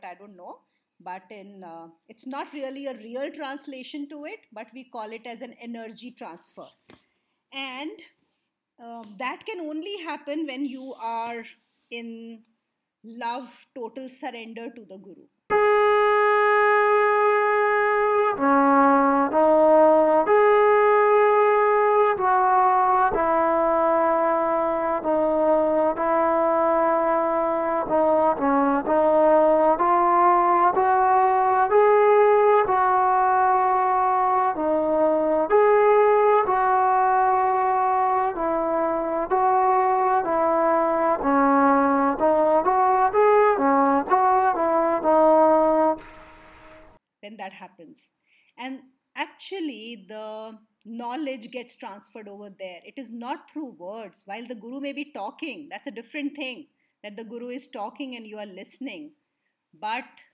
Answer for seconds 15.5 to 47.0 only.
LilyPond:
\new Staff \with { instrumentName = "trombone" } { \time 4/4 \tempo 4 = 63 gis'2. cis'4 | dis'4 gis'2 fis'4 | e'2 dis'4 e'4~ | e'4 dis'8 cis'8 dis'4 f'4 |
fis'4 gis'4 fis'2 | dis'4 gis'4 fis'2 | e'4 fis'4 e'4 cis'4 | dis'8 fis'8 gis'8 cis'8 fis'8 e'8 dis'4 | }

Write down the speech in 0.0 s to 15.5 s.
I don't know, but in uh, it's not really a real translation to it, but we call it as an energy transfer, and um, that can only happen when you are in love, total surrender to the Guru.